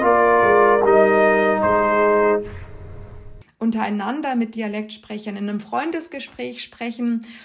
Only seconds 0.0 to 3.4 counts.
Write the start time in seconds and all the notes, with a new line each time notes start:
0.00 A#3 F4 A#4 D5
0.42 G#3
0.82 G3 D#4 D#5
1.61 G#3 G#4 C5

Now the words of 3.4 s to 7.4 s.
untereinander mit Dialektsprechern in einem Freundesgespräch sprechen